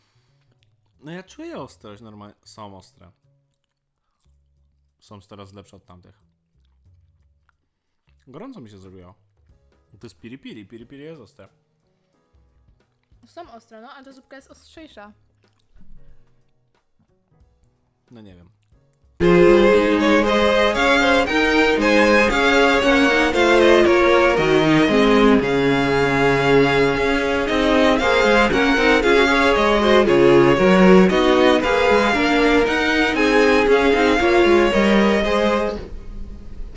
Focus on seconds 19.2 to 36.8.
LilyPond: <<
  \new Staff \with { instrumentName = "violin" } { \time 4/4 \tempo 4 = 116 c''4. cis''8 dis''4 f''4 | g''4 gis''4 f''4 fis''4 | f''8 dis''8 cis''4 dis''2 | f''1 |
dis''4 f''4 fis''4 f''4 | dis''4 cis''2 dis''4 | f''2 fis''4 gis''4 | f''2 dis''2 | }
  \new Staff \with { instrumentName = "violin" } { \time 4/4 gis'2 c''4 cis''8 c''8 | ais'4 c''4 cis''2 | c''4 ais'2 gis'4~ | gis'1~ |
gis'4 c''4 ais'4 gis'8 cis''8~ | cis''8 c''8 gis'4 ais'4 fis'4 | b'4 ais'2 gis'4~ | gis'4 cis''2 c''4 | }
  \new Staff \with { instrumentName = "viola" } { \time 4/4 f'4 dis'4 gis'2 | dis'4.~ dis'16 gis'4~ gis'16 cis'8 dis'8 | f'2 fis'8 dis'8 c'4 | cis'1 |
dis'4 gis'4 cis'8 dis'8 f'16 fis'16 gis'8~ | gis'8 fis'8 f'4 fis'4 dis'4 | gis'4 d'4 dis'2 | cis'8 dis'8 f'4 ais'4 gis'4 | }
  \new Staff \with { instrumentName = "cello" } { \time 4/4 f8 g8 gis2 cis'4 | dis'4 gis4 cis'4 ais4 | a4 ais4 dis4 gis4 | cis2. cis'4 |
c'4 ais8 gis8 ais8 c'8 cis'4 | gis4 cis4 fis4 b4 | ais8 gis8 ais4 dis'4 c'4 | cis'8 c'8 ais8 gis8 g4 gis4 | }
>>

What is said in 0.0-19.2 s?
No ja czuję ostrość normalnie. Są ostre. Są coraz lepsze od tamtych. Gorąco mi się zrobiło. To jest piri piri. Piri piri jest ostre. Są ostre, no, a ta zupka jest ostrzejsza. No nie wiem.